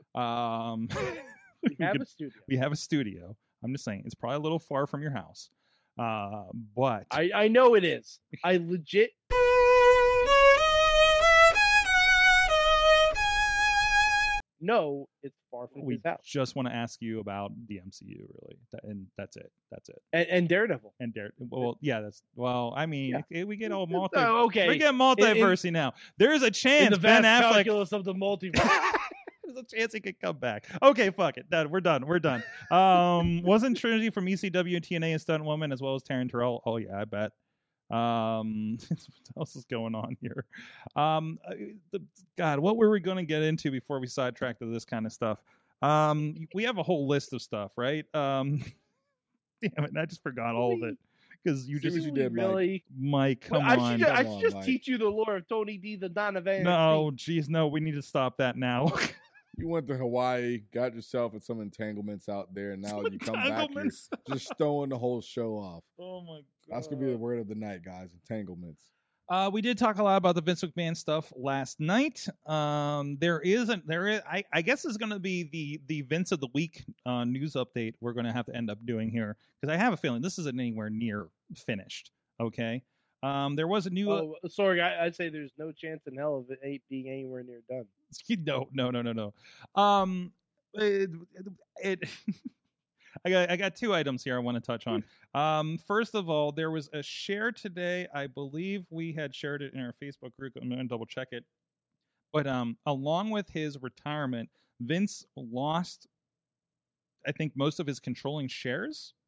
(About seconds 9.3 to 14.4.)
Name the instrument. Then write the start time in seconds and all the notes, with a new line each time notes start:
violin
9.31 B4
10.26 C#5
10.57 D#5
11.21 E5
11.54 G#5
11.84 F#5
12.48 D#5
13.15 G#5